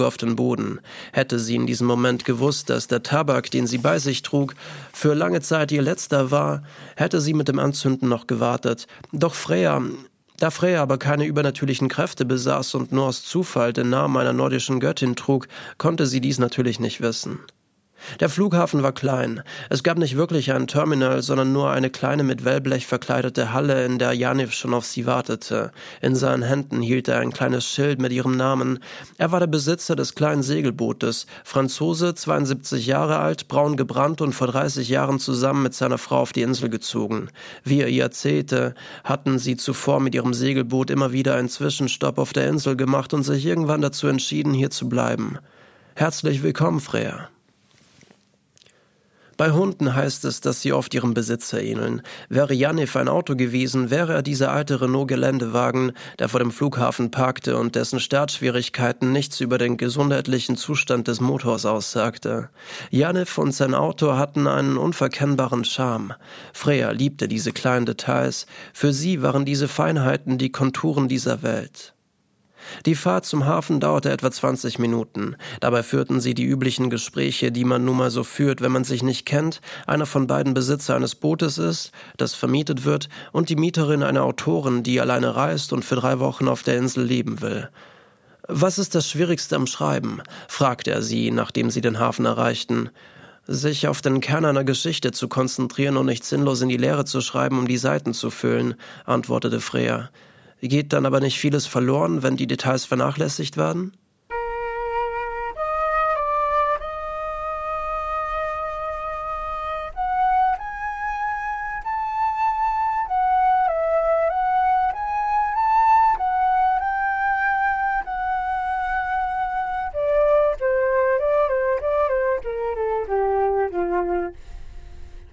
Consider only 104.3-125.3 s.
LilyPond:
\new Staff \with { instrumentName = "flute" } { \time 4/4 \tempo 4 = 96 ais'2 dis''4 d''4 | dis''1~ | dis''4 fis''4 gis''2 | a''2 fis''4 e''4 |
fis''4 gis''4 a''4 fis''4 | g''2 fis''2~ | fis''4 d''4 c''4 d''8 c''8 | d''8 c''8 ais'8 a'8 g'4 f'4 | }